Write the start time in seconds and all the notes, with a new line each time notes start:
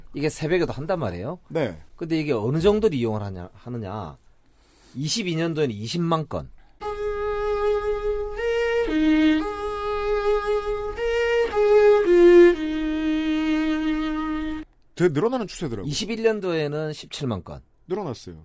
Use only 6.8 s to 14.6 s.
6.81 G#4
8.37 A#4
8.88 D#4
9.39 G#4
10.96 A#4
11.51 G#4
12.05 F4
12.54 D#4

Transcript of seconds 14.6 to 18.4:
되게 늘어나는 추세더라고요. 21년도에는 17만 건, 늘어났어요.